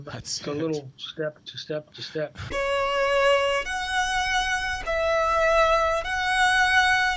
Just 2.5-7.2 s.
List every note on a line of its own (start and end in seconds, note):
2.52 3.65 C#5
3.65 4.83 F#5
4.86 6.03 E5
6.03 7.17 F#5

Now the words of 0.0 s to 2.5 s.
That's the it. little step to step to step,